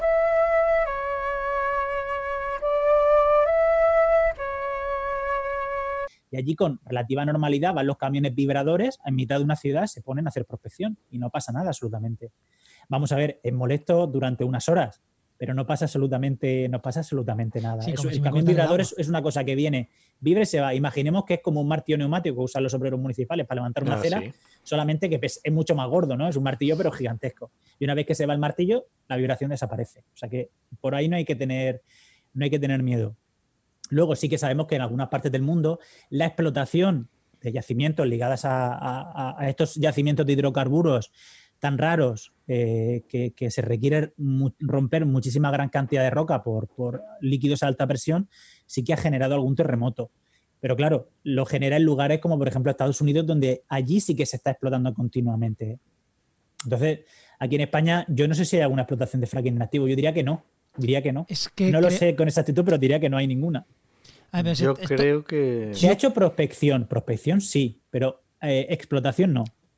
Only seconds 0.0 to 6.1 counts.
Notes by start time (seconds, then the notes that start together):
0.00 E5
0.85 C#5
2.60 D5
3.45 E5
4.37 C#5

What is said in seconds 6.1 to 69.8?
Y allí con relativa normalidad van los camiones vibradores en mitad de una ciudad, se ponen a hacer prospección y no pasa nada absolutamente. Vamos a ver, es molesto durante unas horas, pero no pasa absolutamente, no pasa absolutamente nada. Sí, Eso- como el camión vibrador es, es una cosa que viene, vibre y se va. Imaginemos que es como un martillo neumático que usan los obreros municipales para levantar una Ah, acera, sí. solamente que pes- es mucho más gordo, ¿no? Es un martillo pero gigantesco. Y una vez que se va el martillo, la vibración desaparece. O sea que por ahí no hay que tener, no hay que tener miedo. Luego sí que sabemos que en algunas partes del mundo la explotación de yacimientos ligadas a, estos yacimientos de hidrocarburos tan raros eh, que, se requiere romper muchísima gran cantidad de roca por, por líquidos a alta presión, sí que ha generado algún terremoto. Pero claro, lo genera en lugares como por ejemplo Estados Unidos, donde allí sí que se está explotando continuamente. Entonces, aquí en España, yo no sé si hay alguna explotación de fracking en. Yo diría que no. Diría que no. Es que No lo sé con exactitud, pero diría que no hay ninguna. A ver, Yo esto- creo que... Se ha hecho prospección. Prospección sí, pero eh, explotación no.